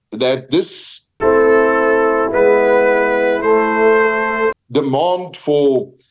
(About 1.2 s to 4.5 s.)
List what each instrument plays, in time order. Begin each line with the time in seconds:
1.20 tuba A3, trombone C4, horn E4, trumpet A4
2.31 tuba G#3, trombone B3, trumpet B4
3.40 tuba A3, trombone A3, trumpet C5
4.00 horn A4